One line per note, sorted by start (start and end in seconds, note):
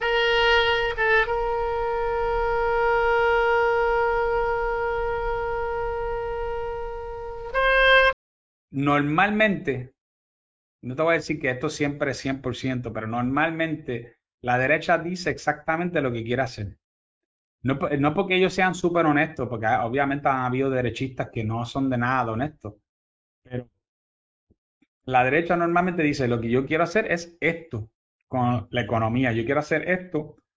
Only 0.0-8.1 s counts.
0.00 0.94 A#4
0.97 1.27 A4
1.27 7.52 A#4
7.53 8.13 C5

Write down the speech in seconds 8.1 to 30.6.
Normalmente, no te voy a decir que esto siempre es 100%, pero normalmente la derecha dice exactamente lo que quiere hacer. No, no porque ellos sean súper honestos, porque ah, obviamente han habido derechistas que no son de nada honestos, pero la derecha normalmente dice, lo que yo quiero hacer es esto con la economía, yo quiero hacer esto